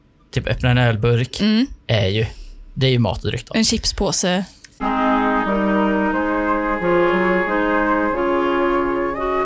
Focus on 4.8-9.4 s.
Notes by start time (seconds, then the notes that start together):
4.80 G#3 C4 D#4 G#4
5.45 G3 D#4 A#4
6.12 G#3 G#4 C5
6.80 F3 F4 C#5
7.12 F#3
7.45 G#3 D#4 C5
8.10 C#3 F4 C#5
9.14 F#4 D#5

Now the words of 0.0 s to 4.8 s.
typ öppna en ölburk, Mm. är ju, det är ju mat och dryck då. En chipspåse.